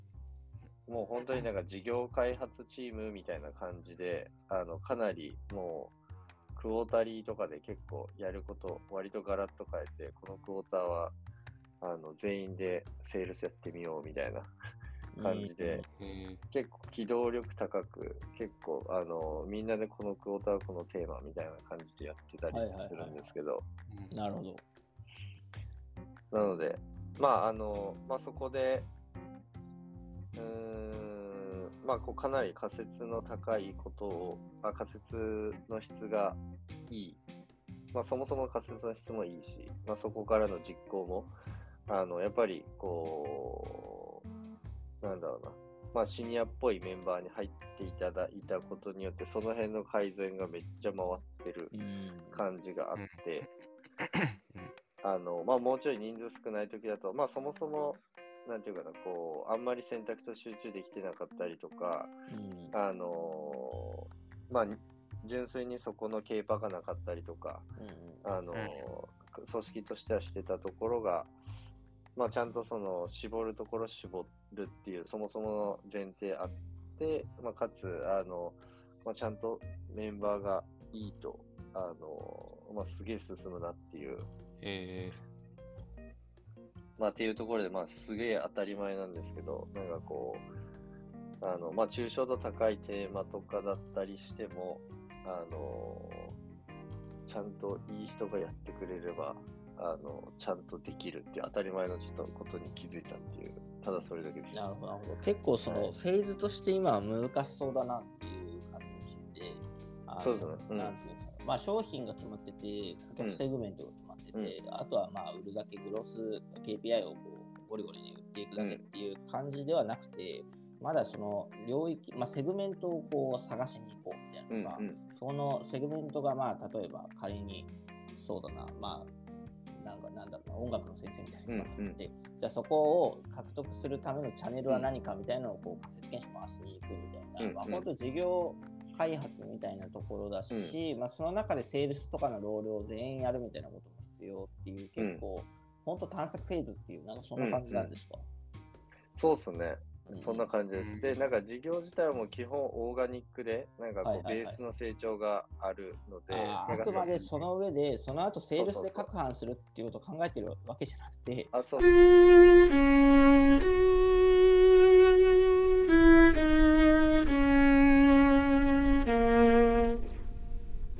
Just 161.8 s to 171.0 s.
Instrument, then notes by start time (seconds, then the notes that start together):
viola
161.80 F4
162.70 C#4
163.61 F#4
165.88 E4
166.35 D#4
167.27 C#4
169.05 A#3